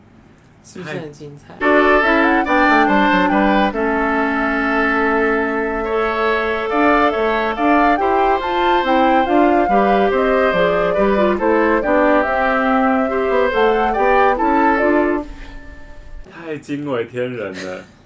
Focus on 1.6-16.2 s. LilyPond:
<<
  \new Staff \with { instrumentName = "flute" } { \time 4/4 \tempo 4 = 141 d''4 e''8 fis''8 g''4 a''4 | g''4 e''2.~ | e''1 | f''4 e''4 f''4 g''4 |
a''4 g''4 f''2 | dis''4 d''2 c''4 | d''4 e''2. | fis''4 g''4 a''4 d''4 | }
  \new Staff \with { instrumentName = "oboe" } { \time 4/4 a'2 d''4 c''4 | b'4 a'2.~ | a'2 cis''2 | d''4 cis''4 d''4 c''4~ |
c''2. b'4 | c''2 b'4 a'4 | g'2. c''4~ | c''4 d''4 a'2 | }
  \new Staff \with { instrumentName = "clarinet" } { \time 4/4 fis'4 e'4 d'2~ | d'4 cis'2.~ | cis'2 a'2~ | a'2. g'4 |
f'4 e'4 f'4 g'4~ | g'4 gis'4 g'8 f'8 e'4 | d'4 c'2 g'4 | a'4 g'4 e'4 f'4 | }
  \new Staff \with { instrumentName = "bassoon" } { \time 4/4 d'4 cis'4 b8 a8 g8 fis8 | g4 a2.~ | a1 | d'4 a4 d'4 e'4 |
f'4 c'4 d'4 g4 | c'4 f4 g4 a4 | b4 c'2~ c'8 b8 | a4 b4 cis'4 d'4 | }
>>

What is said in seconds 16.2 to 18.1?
太惊为天人了。